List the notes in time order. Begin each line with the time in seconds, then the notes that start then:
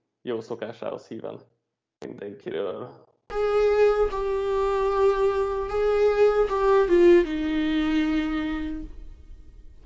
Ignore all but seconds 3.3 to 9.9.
3.30 G#4
4.11 G4
5.69 G#4
6.49 G4
6.88 F4
7.24 D#4